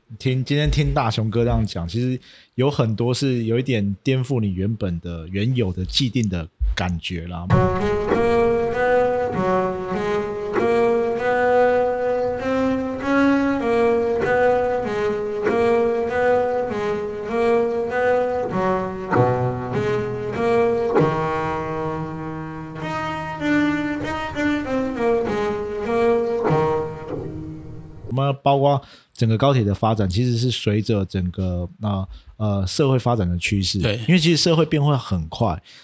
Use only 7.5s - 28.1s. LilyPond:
\new Staff \with { instrumentName = "double bass" } { \time 4/4 \tempo 4 = 98 fis8 gis8 ais4 b4 fis4 | gis4 ais4 b2 | c'4 cis'4 ais4 b4 | gis4 ais4 b4 gis4 |
ais4 b4 fis4 b,4 | gis4 ais4 dis2~ | dis4 dis'4 d'4 dis'8 d'8 | c'8 ais8 gis4 ais4 dis4 | }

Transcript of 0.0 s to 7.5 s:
听今天听大雄哥这样讲，其实有很多是有一点颠覆你原本的原有的既定的感觉啦。